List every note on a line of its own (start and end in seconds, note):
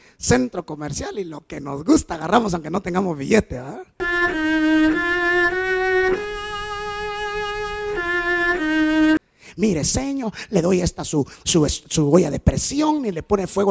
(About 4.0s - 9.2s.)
4.00 4.30 F4
4.31 4.92 D#4
4.92 5.51 F4
5.51 6.12 F#4
6.14 7.96 G#4
7.96 8.56 F4
8.57 9.17 D#4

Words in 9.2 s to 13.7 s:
Mire, señor, le doy esta su, su, su, olla de presión y le pone fuego